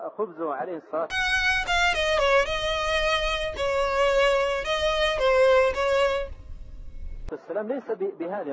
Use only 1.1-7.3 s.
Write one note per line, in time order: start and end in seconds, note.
1.10 1.65 F#5
1.67 1.94 F5
1.94 2.18 D#5
2.18 2.45 C#5
2.45 3.54 D#5
3.56 4.64 C#5
4.64 5.18 D#5
5.18 5.73 C5
5.74 6.29 C#5